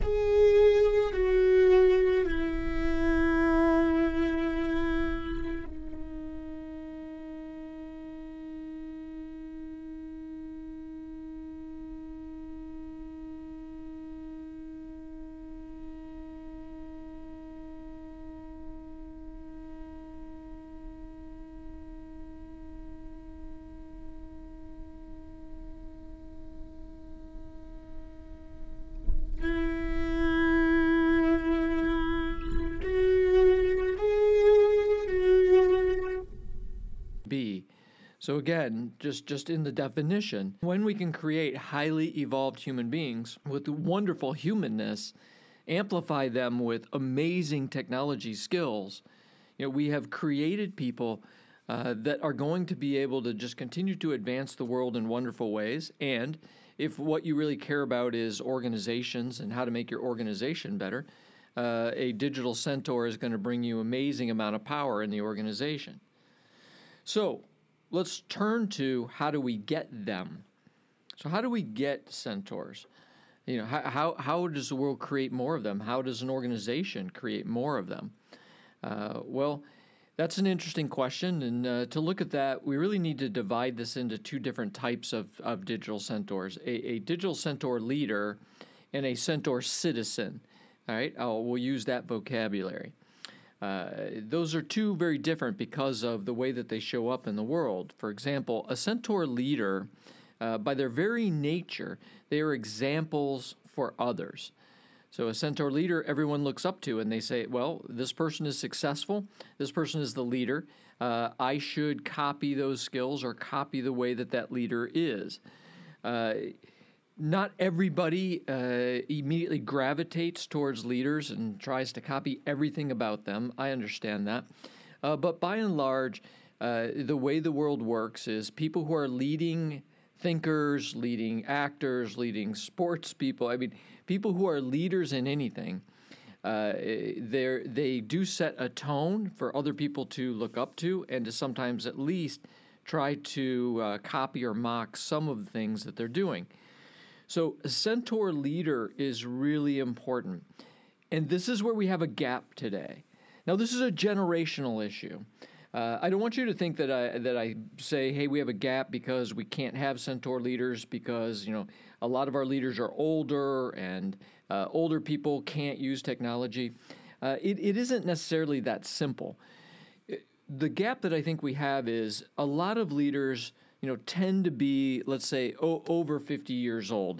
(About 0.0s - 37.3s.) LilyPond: \new Staff \with { instrumentName = "viola" } { \time 4/4 \tempo 4 = 53 gis'4 fis'4 e'2~ | e'4 dis'2.~ | dis'1~ | dis'1~ |
dis'1~ | dis'1~ | dis'2 e'2~ | e'4 fis'4 gis'4 fis'4 | }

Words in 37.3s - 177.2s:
be. So again, just just in the definition, when we can create highly evolved human beings with wonderful humanness, amplify them with amazing technology skills, you know, we have created people uh, that are going to be able to just continue to advance the world in wonderful ways. And if what you really care about is organizations and how to make your organization better, uh, a digital centaur is going to bring you amazing amount of power in the organization. So let's turn to how do we get them. So how do we get centaurs? You know, how, how, does the world create more of them? How does an organization create more of them? Uh, well, that's an interesting question. And uh, to look at that, we really need to divide this into two different types of, of digital centaurs a, a digital centaur leader and a centaur citizen. All right, I'll, we'll use that vocabulary. Uh, those are two very different because of the way that they show up in the world. For example, a centaur leader, uh, by their very nature, they are examples for others. So, a centaur leader, everyone looks up to, and they say, Well, this person is successful. This person is the leader. Uh, I should copy those skills or copy the way that that leader is. Uh, not everybody uh, immediately gravitates towards leaders and tries to copy everything about them. I understand that. Uh, but by and large, uh, the way the world works is people who are leading thinkers, leading actors, leading sports people, I mean, people who are leaders in anything. Uh, they do set a tone for other people to look up to and to sometimes at least try to uh, copy or mock some of the things that they're doing. So, a centaur leader is really important. And this is where we have a gap today. Now, this is a generational issue. Uh, I don't want you to think that I that I say, hey, we have a gap because we can't have centaur leaders because you know a lot of our leaders are older and uh, older people can't use technology. Uh, it, it isn't necessarily that simple. The gap that I think we have is a lot of leaders you know, tend to be, let's say, o- over 50 years old.